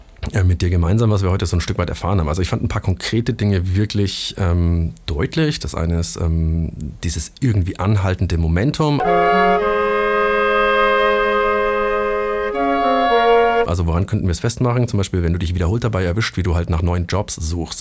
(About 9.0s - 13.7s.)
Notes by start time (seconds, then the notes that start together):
9.00 F3 G#4 F5
9.06 C#5
9.31 F#3
9.57 G#3 C5 D#5
12.52 C#4 C#5 F5
12.82 C4
13.08 A#3 A#4